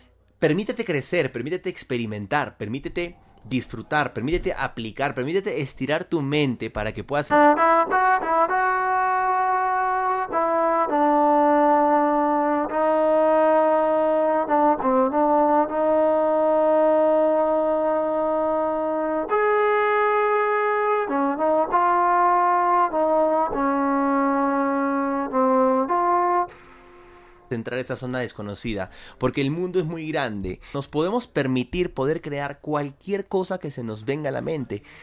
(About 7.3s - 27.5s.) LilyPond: \new Staff \with { instrumentName = "trombone" } { \time 4/4 \tempo 4 = 100 d'8 e'8 fis'8 e'8 fis'2~ | fis'4 e'4 d'2~ | d'4 dis'2. | d'8 c'8 d'4 dis'2~ |
dis'1 | gis'2. cis'8 dis'8 | f'2 dis'4 cis'4~ | cis'2 c'4 f'4 | }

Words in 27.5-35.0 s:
entrar a esa zona desconocida, porque el mundo es muy grande. Nos podemos permitir poder crear cualquier cosa que se nos venga a la mente.